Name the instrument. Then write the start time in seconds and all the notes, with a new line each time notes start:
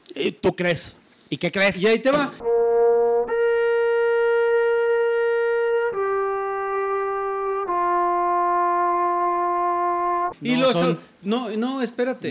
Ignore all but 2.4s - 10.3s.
trombone
2.40 A#3
3.27 A#4
5.92 G4
7.67 F4